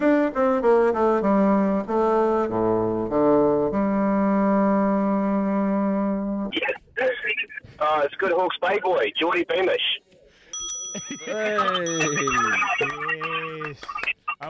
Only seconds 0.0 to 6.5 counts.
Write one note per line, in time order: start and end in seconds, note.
0.00 0.30 D4
0.34 0.62 C4
0.62 0.93 A#3
0.93 1.21 A3
1.21 1.83 G3
1.87 2.48 A3
2.48 3.09 A2
3.09 3.71 D3
3.71 6.49 G3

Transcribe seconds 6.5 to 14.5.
it? Uh, it's good Hawke's Bay boy, Geordie Beamish. Yes. I